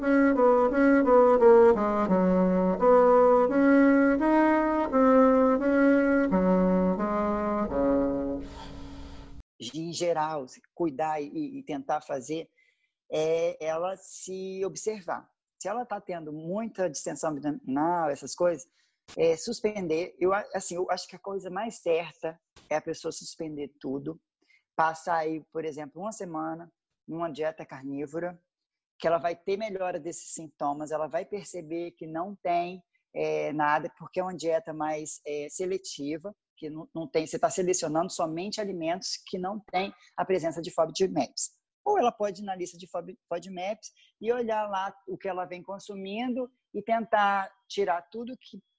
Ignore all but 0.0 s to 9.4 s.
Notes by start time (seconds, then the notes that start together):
0.00 C#4
0.34 B3
0.70 C#4
1.04 B3
1.39 A#3
1.74 G#3
2.07 F#3
2.78 B3
3.48 C#4
4.19 D#4
4.91 C4
5.58 C#4
6.30 F#3
6.96 G#3
7.69 C#3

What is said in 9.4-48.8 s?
em geral cuidar e, e tentar fazer é ela se observar. Se ela está tendo muita distensão abdominal, essas coisas, é, suspender. Eu assim, eu acho que a coisa mais certa é a pessoa suspender tudo, passar aí, por exemplo, uma semana numa dieta carnívora, que ela vai ter melhora desses sintomas, ela vai perceber que não tem é, nada, porque é uma dieta mais é, seletiva que não, não tem, você está selecionando somente alimentos que não têm a presença de FODMAPs. Ou ela pode ir na lista de FODMAPs e olhar lá o que ela vem consumindo e tentar tirar tudo que